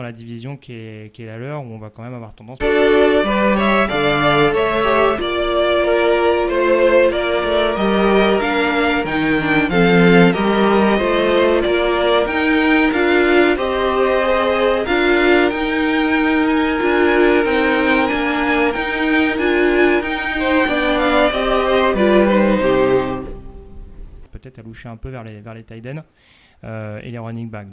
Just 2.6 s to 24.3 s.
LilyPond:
<<
  \new Staff \with { instrumentName = "violin" } { \time 4/4 \tempo 4 = 93 d''4. e''8 f''4 e''4 | d''2 c''4 d''4 | dis''4 f''4 g''4 f''4 | dis''2 d''4 g''4 |
f''4 dis''2 f''4 | g''4. gis''4. g''4 | gis''4 g''4 gis''4 g''4~ | g''8 f''8 dis''4 d''8 c''4. | }
  \new Staff \with { instrumentName = "violin" } { \time 4/4 a'4 b'8 cis''8 d''4 cis''4 | d''4 ais'4 c''4 ais'4~ | ais'2. a'4 | ais'4 c''4 ais'2~ |
ais'4 c''2 ais'4~ | ais'1~ | ais'2.~ ais'8 c''8 | d''4. c''8 b'4 g'4 | }
  \new Staff \with { instrumentName = "viola" } { \time 4/4 fis'4 g'4 a'4. g'8 | f'1 | g'4 d'4 dis'8 d'8 c'4 | g'4 f'2 dis'4 |
f'4 g'4 gis'4 f'4 | dis'2 f'4 dis'4 | d'4 dis'4 f'4 dis'4 | d'4 g'4 f'8 dis'4. | }
  \new Staff \with { instrumentName = "cello" } { \time 4/4 d'4 g4 d4 a4 | ais2 a4 ais8 a8 | g4 ais4 dis4 f4 | g4 a4 ais4 dis'4 |
d'4 c'2 d'4 | dis'2 d'4 c'4 | ais4 dis'4 d'4 dis'4 | b4 c'4 g4 c4 | }
>>